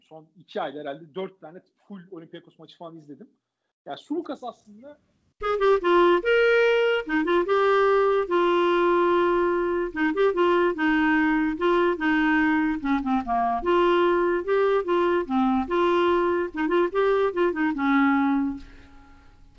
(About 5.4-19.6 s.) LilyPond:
\new Staff \with { instrumentName = "clarinet" } { \time 4/4 \tempo 4 = 146 gis'8 g'8 f'4 ais'2 | dis'8 f'8 g'2 f'4~ | f'2. dis'8 g'8 | f'4 dis'2 f'4 |
dis'2 cis'8 c'8 ais4 | f'2 g'4 f'4 | c'4 f'2 dis'8 f'8 | g'4 f'8 dis'8 cis'2 | }